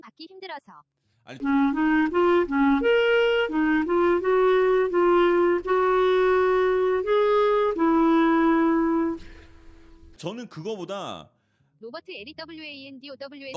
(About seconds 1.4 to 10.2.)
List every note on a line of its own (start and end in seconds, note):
1.40 1.72 C#4
1.72 2.07 D#4
2.11 2.46 F4
2.47 2.81 C#4
2.81 3.49 A#4
3.49 3.84 D#4
3.85 4.20 F4
4.20 4.89 F#4
4.89 5.60 F4
5.64 7.03 F#4
7.03 7.74 G#4
7.75 9.16 E4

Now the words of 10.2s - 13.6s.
저는 그거보다 로버트 L E WANDOWS